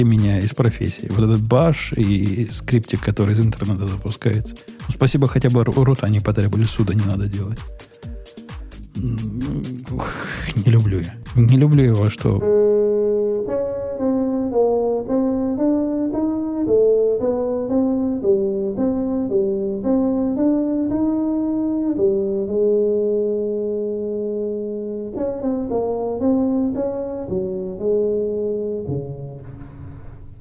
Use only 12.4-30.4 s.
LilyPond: \new Staff \with { instrumentName = "tuba" } { \time 4/4 \tempo 4 = 113 gis2 cis'4 c'4 | ais4 c'4 d'4 dis'4 | a4 b4 c'4 g4 | c'4 g4 c'4 d'4 |
dis'2 g4 gis4~ | gis1 | cis'8 c'8 ais4 c'4 cis'4 | fis4 gis2 cis4 | }